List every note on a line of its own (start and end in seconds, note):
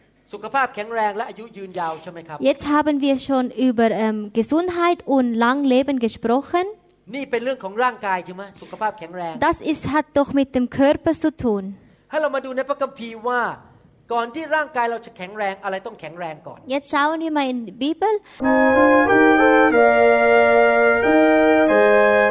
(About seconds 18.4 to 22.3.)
18.40 18.73 C4
18.40 18.74 D#4
18.40 19.05 C5
18.40 19.08 G#5
18.73 19.05 D4
18.73 19.06 F4
19.05 19.70 D#4
19.05 19.38 G4
19.05 19.38 A#4
19.05 19.71 G5
19.38 19.71 A4
19.38 19.71 C5
19.70 21.00 A#3
19.70 21.67 A#4
19.70 21.03 D5
19.70 21.02 F5
21.02 21.69 D#4
21.02 22.30 D#5
21.02 21.67 G5
21.67 22.30 G#3
21.67 22.30 C5
21.67 22.30 G#5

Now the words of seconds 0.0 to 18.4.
สุขภาพแข็งแรงและอายุยืนยาวใช่ไหมครับ Jetzt haben wir schon über ähm, Gesundheit und Langleben gesprochen. นี่เป็นเรื่องของร่างกายใช่ไหมสุขภาพแข็งแรง Das ist, hat doch mit dem Körper zu tun. ให้เรามาดูในพระคัมภีร์ว่า ก่อนที่ร่างกายเราจะแข็งแรงอะไรต้องแข็งแรงก่อน Jetzt schauen wir mal in die Bibel.